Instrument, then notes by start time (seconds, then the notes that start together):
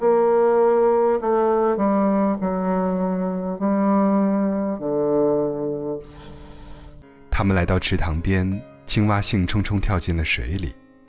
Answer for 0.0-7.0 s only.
bassoon
0.00 A#3
1.20 A3
1.77 G3
2.41 F#3
3.58 G3
4.78 D3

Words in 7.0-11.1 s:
他们来到池塘边，青蛙兴冲冲跳进了水里。